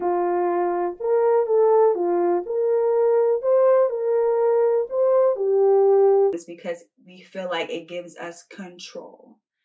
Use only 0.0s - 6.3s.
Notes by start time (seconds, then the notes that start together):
0.00 F4
1.00 A#4
1.46 A4
1.94 F4
2.46 A#4
3.41 C5
3.89 A#4
4.89 C5
5.36 G4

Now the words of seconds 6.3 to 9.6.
is because we feel like it gives us control.